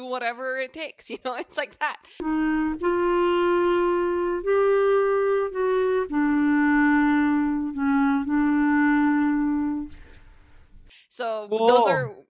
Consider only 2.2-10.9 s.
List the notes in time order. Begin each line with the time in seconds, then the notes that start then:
2.20 D#4
2.80 F4
4.43 G4
5.51 F#4
6.09 D4
7.73 C#4
8.24 D4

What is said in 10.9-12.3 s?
So those Oo. are